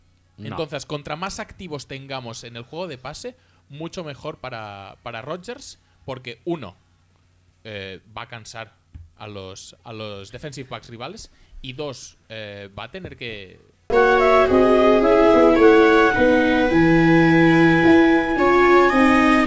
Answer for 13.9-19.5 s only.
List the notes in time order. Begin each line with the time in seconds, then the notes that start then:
13.90 A#3 F#4 C#5 F#5
14.19 E5
14.46 C4 G#4 D#5
15.00 C#4 E4 E5
15.34 B3
15.55 A3 C#5 F#5
16.12 B3 D#4 B4
16.69 E3 E4 G#5
17.84 E4
18.36 C#4 F4 C#5
18.89 C4 D#4 D#5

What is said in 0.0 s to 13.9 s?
No. Entonces, contra más activos tengamos en el juego de pase, mucho mejor para, para Rodgers, porque uno, eh, va a cansar a los, a los defensive backs rivales, y dos, eh, va a tener que.